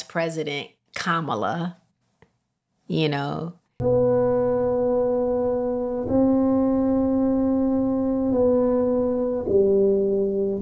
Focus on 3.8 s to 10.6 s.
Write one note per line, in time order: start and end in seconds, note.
3.80 6.06 B3
6.08 8.32 C4
8.32 9.45 B3
9.48 10.61 G3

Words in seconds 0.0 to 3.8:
president, Kamala. You know,